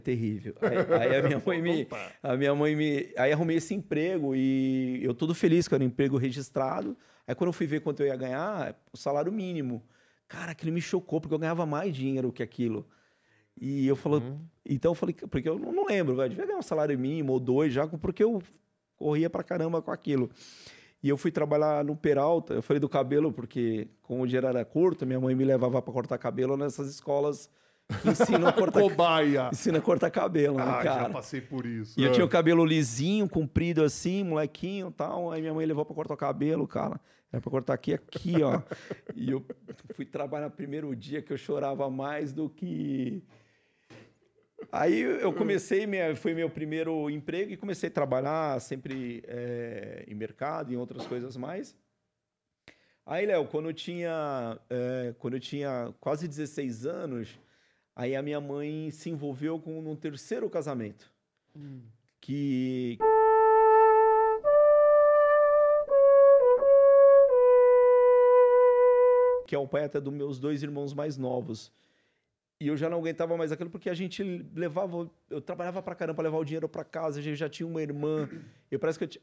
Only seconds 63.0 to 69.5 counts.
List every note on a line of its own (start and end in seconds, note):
63.00 64.41 A4
64.44 65.87 D5
65.87 66.39 C#5
66.39 66.57 B4
66.58 67.29 C#5
67.29 69.43 B4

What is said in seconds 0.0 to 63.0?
terrível. Aí, aí a minha mãe me, a minha mãe me. Aí arrumei esse emprego e eu todo feliz que era um emprego registrado. Aí quando eu fui ver quanto eu ia ganhar, o salário mínimo. Cara, aquilo me chocou, porque eu ganhava mais dinheiro que aquilo. E eu falo, Uhum. então eu falei, porque eu não não lembro, velho, devia ganhar um salário mínimo ou dois já, porque eu corria pra caramba com aquilo. E eu fui trabalhar no Peralta, eu falei do cabelo, porque como o dinheiro era curto, minha mãe me levava pra cortar cabelo nessas escolas que ensinam a cortar, Cobaia. ensina a cortar cabelo, né, Ah, já cara? passei por isso. E eu Ah. tinha o cabelo lisinho, comprido assim, molequinho e tal. Aí minha mãe levou pra cortar o cabelo, cara. Era pra cortar aqui, aqui, ó. e eu fui trabalhar no primeiro dia que eu chorava mais do que. Aí eu comecei, minha, foi meu primeiro emprego e comecei a trabalhar sempre é, em mercado e em outras coisas mais. Aí, Léo, quando eu tinha, é, quando eu tinha quase 16 anos, aí a minha mãe se envolveu com um terceiro casamento que,